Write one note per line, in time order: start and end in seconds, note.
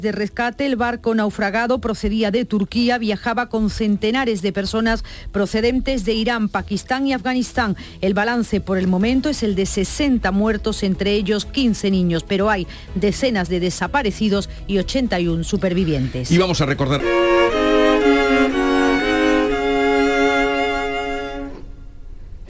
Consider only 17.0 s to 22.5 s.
17.00 17.51 A#3
17.00 17.50 F4
17.00 17.52 A#4
17.00 17.49 C#5
17.49 18.01 C4
17.49 18.03 D#4
17.49 18.51 G#4
17.49 17.99 D#5
18.00 18.50 C#4
18.00 18.26 C#4
18.00 18.50 F5
18.26 18.51 C4
18.50 18.99 A#3
18.50 19.02 C#4
18.50 18.99 F#4
18.50 19.50 F#5
18.99 19.50 C4
18.99 19.47 D#4
18.99 21.46 G#4
19.47 21.45 C#4
19.47 21.49 C#4
19.47 21.48 F5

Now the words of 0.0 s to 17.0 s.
de rescate. El barco naufragado procedía de Turquía, viajaba con centenares de personas procedentes de Irán, Pakistán y Afganistán. El balance por el momento es el de 60 muertos, entre ellos 15 niños, pero hay decenas de desaparecidos y 81 supervivientes. Y vamos a recordar